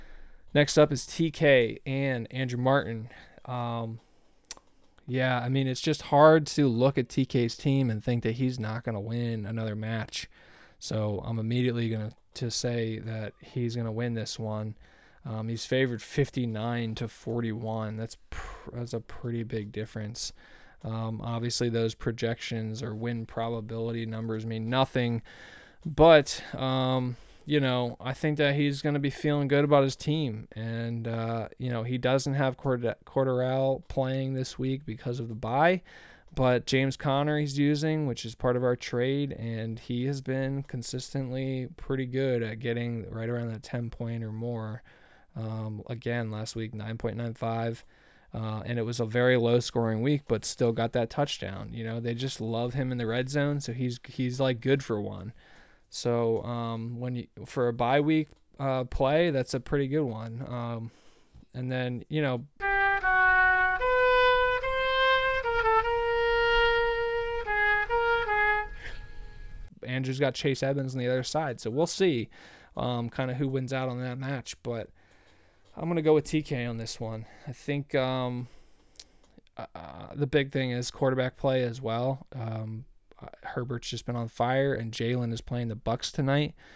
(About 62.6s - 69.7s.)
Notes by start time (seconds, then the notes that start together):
62.60 G4
63.01 F#4
63.79 B4
64.62 C5
65.43 A#4
65.63 A4
65.82 A#4
67.45 G#4
67.89 A#4
68.26 G#4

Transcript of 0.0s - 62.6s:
Next up is TK and Andrew Martin. Um, yeah, I mean, it's just hard to look at TK's team and think that he's not going to win another match. So I'm immediately going to say that he's going to win this one. Um, he's favored 59 to 41. That's pr- that's a pretty big difference. Um, obviously, those projections or win probability numbers mean nothing, but um, you know, I think that he's going to be feeling good about his team, and uh, you know, he doesn't have Cord- playing this week because of the bye. But James Conner he's using, which is part of our trade, and he has been consistently pretty good at getting right around that 10 point or more. Um, again, last week, 9.95. Uh, and it was a very low scoring week, but still got that touchdown. You know, they just love him in the red zone, so he's he's like good for one. So um, when you for a bye week uh, play, that's a pretty good one. Um, and then you know